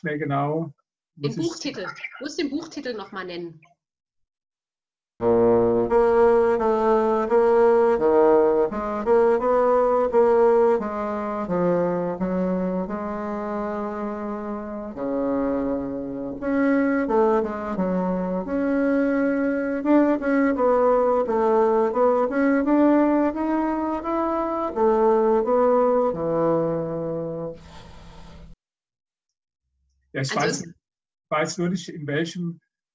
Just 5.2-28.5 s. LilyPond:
\new Staff \with { instrumentName = "bassoon" } { \time 4/4 \tempo 4 = 86 ais,4 ais4 a4 ais4 | dis4 gis8 ais8 b4 ais4 | gis4 f4 fis4 gis4~ | gis2 cis2 |
cis'4 a8 gis8 fis4 cis'4~ | cis'4 d'8 cis'8 b4 a4 | b8 cis'8 d'4 dis'4 e'4 | a4 b4 e2 | }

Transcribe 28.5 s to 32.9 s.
Ja, ich also, weiß, weiß nur nicht, in welchem